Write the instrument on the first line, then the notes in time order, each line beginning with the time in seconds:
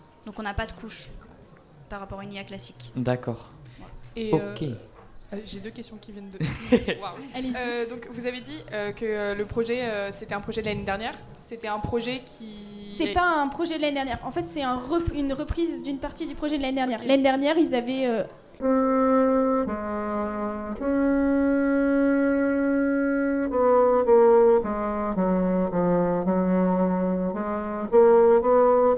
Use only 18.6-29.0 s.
bassoon
18.60 C4
19.66 G#3
20.79 C#4
23.50 B3
24.05 A#3
24.63 G#3
25.15 F#3
25.71 F3
26.25 F#3
27.33 G#3
27.91 A#3
28.41 B3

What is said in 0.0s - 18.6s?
Donc on n'a pas de couche par rapport à une IA classique. D'accord. Et ok. Euh, euh, j'ai deux questions qui viennent de. wow. donc vous avez dit que le projet, c'était un projet de l'année dernière. C'était un projet qui. C'est pas un projet de l'année dernière. En fait, c'est un une reprise d'une partie du projet de l'année dernière. L'année dernière, ils avaient